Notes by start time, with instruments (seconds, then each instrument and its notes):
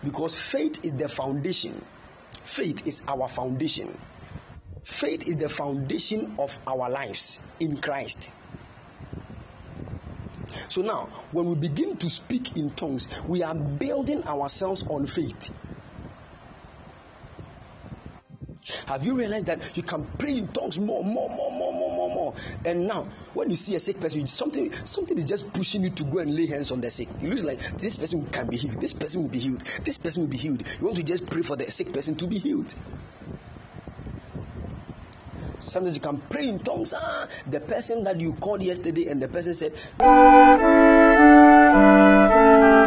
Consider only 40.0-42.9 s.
40.00 bassoon B3, clarinet D4, oboe B4, flute G5
40.56 bassoon C#4, clarinet E4, oboe A4, flute E5
41.15 clarinet D4, bassoon D4, flute F#5
41.72 bassoon G3, oboe B4, flute E5
42.28 bassoon A3, clarinet C#4, oboe A4
42.60 oboe G4